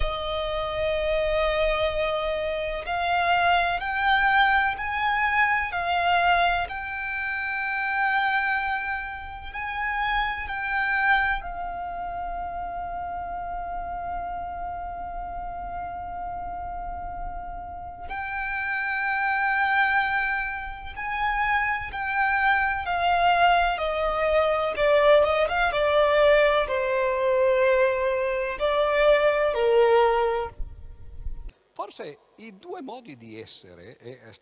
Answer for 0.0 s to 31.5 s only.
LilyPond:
\new Staff \with { instrumentName = "violin" } { \time 4/4 \tempo 4 = 63 dis''2. f''4 | g''4 gis''4 f''4 g''4~ | g''2 gis''4 g''4 | f''1~ |
f''2. g''4~ | g''2 gis''4 g''4 | f''4 dis''4 d''8 dis''16 f''16 d''4 | c''2 d''4 ais'4 | }